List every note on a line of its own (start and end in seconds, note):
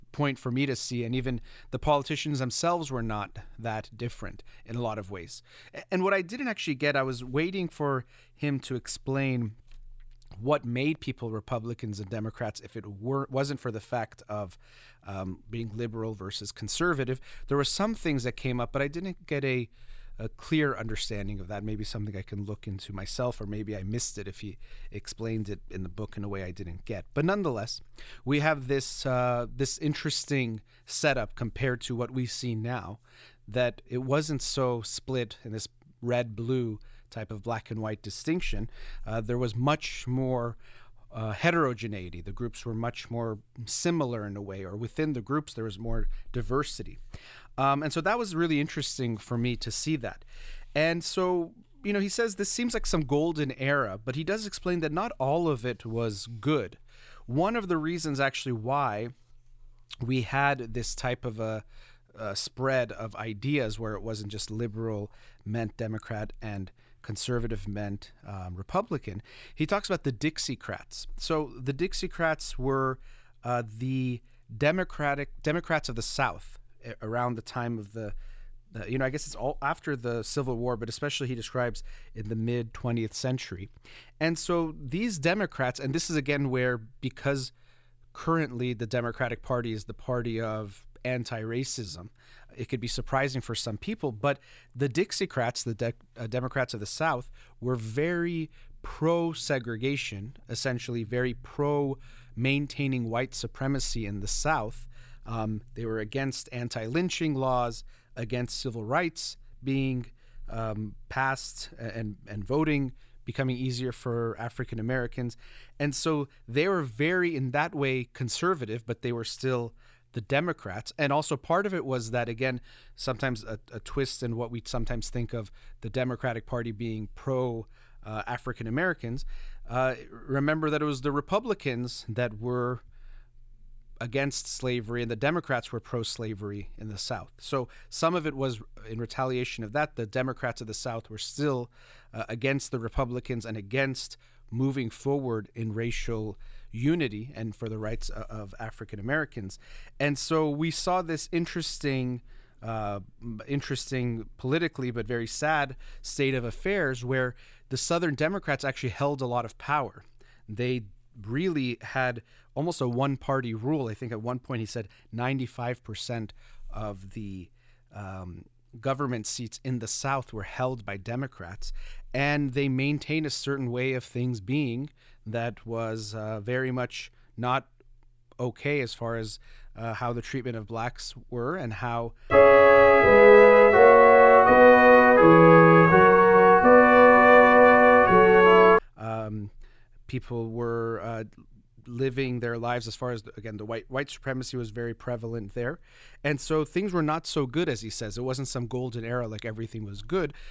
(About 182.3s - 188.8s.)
182.30 183.04 C#4
182.30 183.72 G#4
182.30 183.02 C#5
182.30 184.45 E5
183.03 183.75 G#3
183.03 183.73 B4
183.72 184.47 A#3
183.72 185.16 F#4
183.72 184.45 C#5
184.45 185.20 B3
184.45 185.89 B4
184.45 185.17 D#5
185.16 185.91 E3
185.16 185.88 G#4
185.16 186.63 C#5
185.89 186.62 F#3
185.89 188.44 F#4
185.89 186.61 A#4
186.62 188.06 B3
186.62 188.10 B4
186.62 188.06 D5
188.06 188.79 F#3
188.06 188.79 A4
188.06 188.78 C#5
188.44 188.79 E4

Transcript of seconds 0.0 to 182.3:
point for me to see. And even the politicians themselves were not that different in a lot of ways. And what I didn't actually get, I was waiting for him to explain what made people Republicans and Democrats if it were wasn't for the fact of um, being liberal versus conservative. There were some things that came up, but I didn't get a a clear understanding of that. Maybe something I can look into myself, or maybe I missed it if he explained it in the book in a way I didn't get. But nonetheless, we have this uh, this interesting setup compared to what we see now. That it wasn't so split in this red blue type of black and white distinction. Uh, there was much more uh, heterogeneity. The groups were much more similar in a way, or within the groups, there was more diversity. Um, and so that was really interesting for me to see that. And so, you know, he says this seems like some golden era, but he does explain that not all of it was good. One of the reasons, actually, why we had this type of a, a spread of ideas where it wasn't just liberal meant Democrat and conservative meant um, Republican. He talks about the Dixiecrats. So the Dixiecrats were uh, the Democratic Democrats of the South around the time of the uh, you know, I guess it's all after the Civil War, but especially he describes in the mid 20th century. And so these Democrats, and this is again where, because currently the Democratic Party is the party of anti racism, it could be surprising for some people, but the Dixiecrats, the de- uh, Democrats of the South, were very pro segregation, essentially very pro maintaining white supremacy in the South. Um, they were against anti lynching laws, against civil rights being um, passed and, and voting becoming easier for African Americans. And so they were very, in that way, conservative, but they were still the Democrats. And also part of it was that, again, sometimes a, a twist in what we sometimes think of the Democratic Party being pro uh, African Americans. Uh, remember that it was the Republicans that were against slavery and the Democrats were pro slavery in the South. So some of it was in retaliation of that. The Democrats of the South were still uh, against the Republicans and against moving forward in racial unity and for the rights of African Americans. And so we saw this interesting. Uh, interesting politically, but very sad state of affairs where the Southern Democrats actually held a lot of power. They really had almost a one party rule. I think at one point he said 95% of the um, government seats in the South were held by Democrats, and they maintained a certain way of things being that was uh, very much not okay as far as uh, how the treatment of blacks were and how